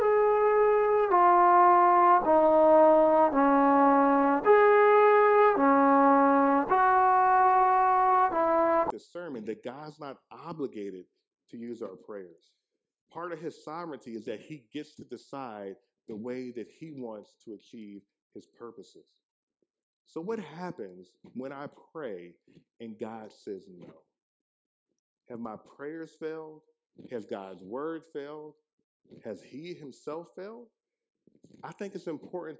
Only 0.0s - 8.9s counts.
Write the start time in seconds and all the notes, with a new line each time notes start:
0.00 G#4
1.10 F4
2.25 D#4
3.31 C#4
4.44 G#4
5.56 C#4
6.69 F#4
8.31 E4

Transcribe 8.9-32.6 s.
this sermon that God's not obligated to use our prayers. Part of his sovereignty is that he gets to decide the way that he wants to achieve his purposes. So, what happens when I pray and God says no? Have my prayers failed? Has God's word failed? Has He Himself failed? I think it's important